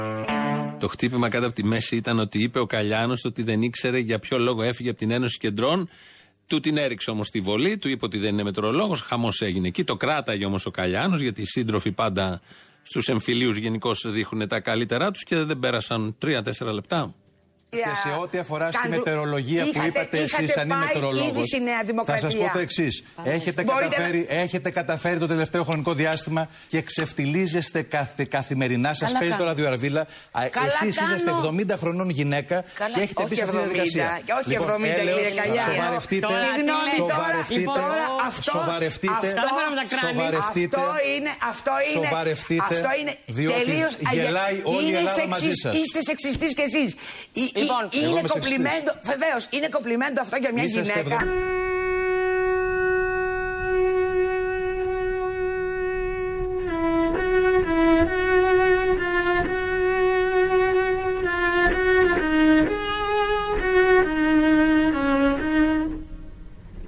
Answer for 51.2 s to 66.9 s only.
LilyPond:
\new Staff \with { instrumentName = "cello" } { \time 4/4 \tempo 4 = 131 fis'1~ | fis'1~ | fis'1 | e'4 fis'4 e'4 fis'4~ |
fis'4 f'4 fis'2~ | fis'2 f'4 fis'8. f'16 | dis'4 gis'2 fis'4 | dis'2 cis'4 dis'4 | }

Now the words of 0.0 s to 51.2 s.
Το χτύπημα κάτω από τη μέση ήταν ότι είπε ο Καλιάνος ότι δεν ήξερε για ποιο λόγο έφυγε από την Ένωση Κεντρών. Του την έριξε όμως τη βολή, του είπε ότι δεν είναι μετρολόγο. Χαμός έγινε εκεί. Το κράταγε όμως ο Καλιάνος, γιατί οι σύντροφοι πάντα στους εμφυλίους γενικώς δείχνουν τα καλύτερά τους και δεν πέρασαν 3-4 λεπτά. Και σε ό,τι αφορά στη Κάντου- μετεωρολογία που Είχατε- είπατε εσεί, είχατε αν είμαι πάει μετεωρολόγο. ήδη στη Νέα Θα Δημοκρατία. σα πω το εξής. Έχετε, Μπορείτε καταφέρει, έχετε καταφέρει το τελευταίο χρονικό διάστημα και ξεφτιλίζεστε καθ, καθημερινά. Σας Καλά παίζει κάνω. το ραδιοαρβίλα. Καλά Εσείς είσαστε κάνω. 70 χρονών γυναίκα Καλά, και έχετε όχι μπει σε αυτή τη 70, διαδικασία. και όχι Λοιπόν, 70, έλεος, κύριε Καλιάνο. Σοβαρευτείτε. Τώρα, Συγγνώμη, τώρα, Σοβαρευτείτε. λοιπόν, τώρα, αυτό- Σοβαρευτείτε. αυτό- Σοβαρευτείτε. Αυτό είναι, αυτό είναι, Σοβαρευτείτε, αυτό είναι διότι τελείως γελάει αγια- όλη η είναι Ελλάδα μαζί σεξις- σας. Είστε σεξιστής κι εσείς. Η- η- Λοιπόν, εγώ είναι είμαι κομπλιμέντο, βεβαίως, είναι κομπλιμέντο αυτό για μια Είσαστε γυναίκα.